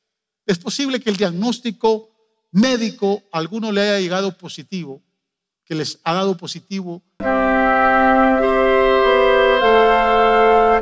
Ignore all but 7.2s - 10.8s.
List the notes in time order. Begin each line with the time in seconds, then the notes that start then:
7.20 C4 G4 E5
8.39 G4 C5
9.03 B3
9.59 A3 A4 F5